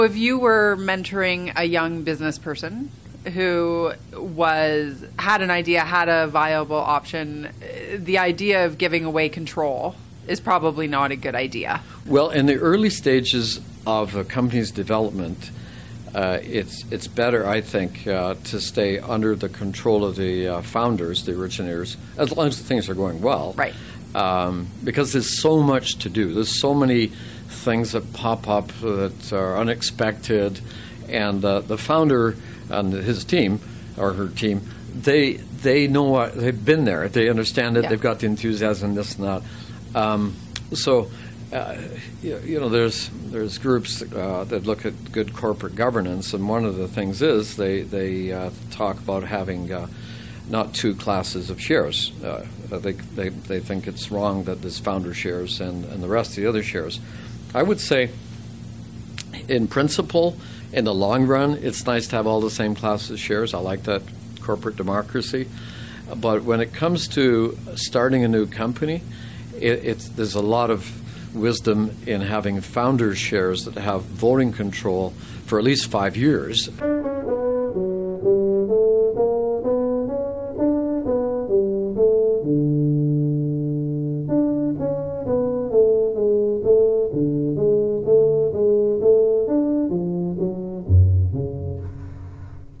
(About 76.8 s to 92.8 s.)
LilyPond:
\new Staff \with { instrumentName = "tuba" } { \time 4/4 \tempo 4 = 128 d'8 cis'8 b4 fis4 g4 | a4 ais4 b4 cis'4 | d'4 b4 g4 a4 | d1 |
d'4 cis'4 b4 a4 | gis4 a4 d4 gis4 | a4 gis4 a4 d'4 | f4 fis4 fis,4 cis4 | }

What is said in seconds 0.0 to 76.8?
if you were mentoring a young business person who was had an idea, had a viable option, the idea of giving away control is probably not a good idea. Well, in the early stages of a company's development, uh, it's it's better, I think, uh, to stay under the control of the uh, founders, the originators, as long as things are going well. Right. Um, because there's so much to do. There's so many things that pop up that are unexpected, and uh, the founder and his team or her team, they they know what they've been there. They understand it. Yeah. They've got the enthusiasm, this and that. Um, so, uh, you, you know, there's there's groups uh, that look at good corporate governance, and one of the things is they they uh, talk about having uh, not two classes of shares. Uh, they, they they think it's wrong that there's founder shares and, and the rest of the other shares. I would say, in principle, in the long run, it's nice to have all the same classes of shares. I like that corporate democracy. But when it comes to starting a new company, it, it's, there's a lot of wisdom in having founder shares that have voting control for at least five years,